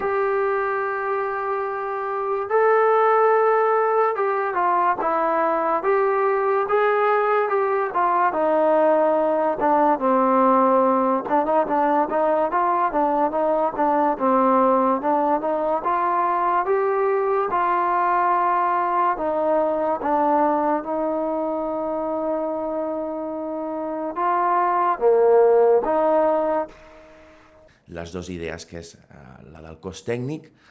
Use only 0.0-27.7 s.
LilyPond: \new Staff \with { instrumentName = "trombone" } { \time 4/4 \tempo 4 = 72 g'2. a'4~ | a'4 g'8 f'8 e'4 g'4 | gis'4 g'8 f'8 dis'4. d'8 | c'4. d'16 dis'16 d'8 dis'8 f'8 d'8 |
dis'8 d'8 c'4 d'8 dis'8 f'4 | g'4 f'2 dis'4 | d'4 dis'2.~ | dis'4 f'4 ais4 dis'4 | }